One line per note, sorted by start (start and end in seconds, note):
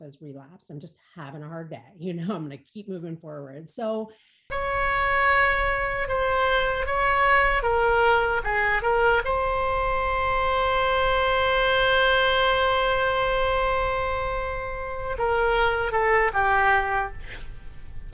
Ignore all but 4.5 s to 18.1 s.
4.50 6.08 C#5
6.08 6.86 C5
6.86 7.62 C#5
7.62 8.41 A#4
8.43 8.82 G#4
8.82 9.22 A#4
9.24 15.17 C5
15.18 15.92 A#4
15.92 16.31 A4
16.33 17.12 G4